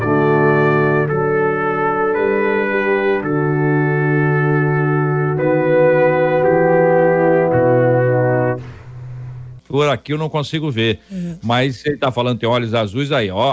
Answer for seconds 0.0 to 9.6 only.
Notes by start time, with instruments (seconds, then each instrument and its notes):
0.00 tuba D3, trombone A3, horn F#4, trumpet D5
1.07 tuba F#3, trombone D4, horn A4, trumpet A4
2.14 tuba G3, trumpet B4
2.70 horn G4
3.22 tuba D3, horn F#4, trumpet A4
5.35 tuba D#3, trombone B3, trumpet B4
6.44 tuba E3, trumpet G4
6.98 horn E4
7.52 tuba B2, trumpet F#4
8.05 horn D#4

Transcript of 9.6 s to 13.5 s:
Por aqui eu não consigo ver. Uhum. Mas ele tá falando que tem olhos azuis aí, ó.